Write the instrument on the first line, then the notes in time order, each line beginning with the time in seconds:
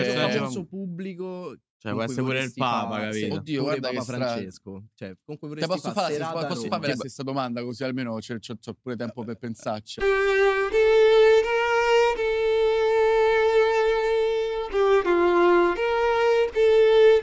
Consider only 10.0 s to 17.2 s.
violin
10.00 G4
10.72 A4
11.43 A#4
12.16 A4
14.72 G4
15.05 F4
15.76 A#4
16.54 A4